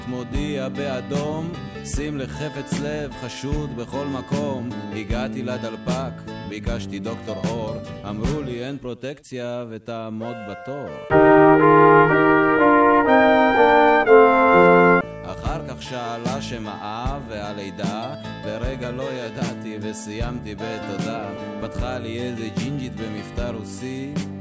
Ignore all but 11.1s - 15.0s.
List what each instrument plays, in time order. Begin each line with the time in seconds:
11.10 tuba D#3, trombone D#4, horn G4, trumpet A#4
11.58 trombone F4, horn G#4
12.06 tuba D#4, trombone G4, horn A#4
12.58 tuba D4, trombone F4
13.04 tuba C4, trombone D#4, trumpet G5
13.56 tuba A#3, trombone D4
14.05 tuba A3, trombone C4, horn A4, trumpet F5
14.52 tuba F3